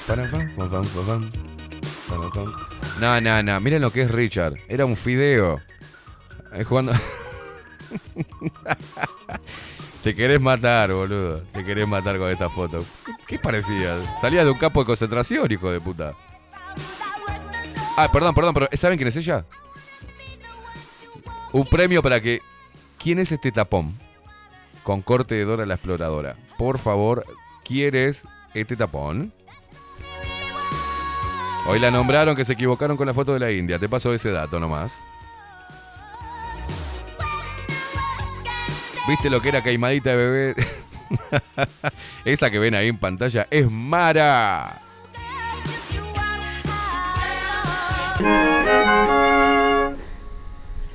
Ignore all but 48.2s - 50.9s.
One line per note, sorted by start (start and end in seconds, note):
48.20 48.39 G#3
48.20 48.64 D#4
48.20 48.44 C5
48.20 48.65 G#5
48.39 48.60 A#3
48.39 48.63 C#5
48.63 48.82 C4
48.63 49.93 G#4
48.63 48.85 D#5
48.63 49.07 F#5
48.82 49.04 G#3
48.82 49.06 C5
49.06 49.94 C#4
49.06 49.93 C#5
49.06 49.94 F5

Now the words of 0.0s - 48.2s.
No, no, no, miren lo que es Richard, era un fideo. Ahí jugando... Te querés matar, boludo. Te querés matar con esta foto. ¿Qué, qué parecía? Salía de un campo de concentración, hijo de puta. Ah, perdón, perdón, pero ¿saben quién es ella? Un premio para que. ¿Quién es este tapón? Con corte de Dora la exploradora. Por favor, ¿quién es este tapón? Hoy la nombraron que se equivocaron con la foto de la India. Te paso ese dato nomás. ¿Viste lo que era caimadita de bebé? Esa que ven ahí en pantalla es Mara.